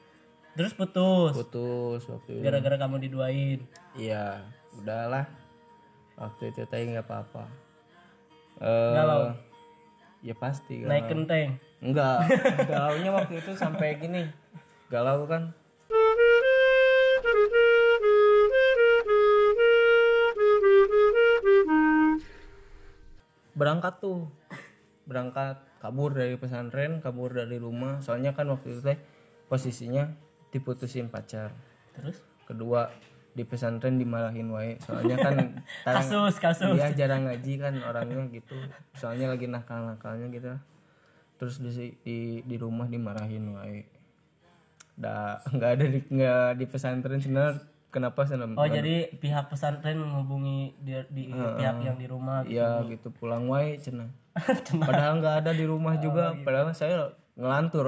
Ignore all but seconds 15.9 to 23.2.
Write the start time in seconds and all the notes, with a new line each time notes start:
15.90 A4
16.16 A#4
16.41 C5
17.24 A#4
17.33 G#4
17.50 A#4
18.00 G#4
18.50 C5
18.76 A#4
19.04 G#4
19.55 A#4
20.36 G#4
20.60 G4
20.88 G#4
21.12 A#4
21.42 G4
21.64 D#4